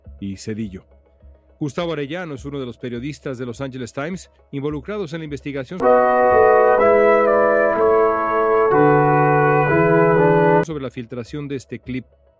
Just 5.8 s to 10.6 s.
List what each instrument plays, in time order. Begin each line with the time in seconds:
5.80 tuba B3, trombone F#4, horn B4, trumpet D#5
6.31 tuba A3
6.77 tuba G#3, trombone E4, trumpet E5
7.26 trumpet D5
7.75 tuba A3, horn A4, trumpet C#5
8.70 tuba D3, trombone F#4, trumpet B4
9.68 tuba E3, trombone E4, horn G#4
10.18 trombone D4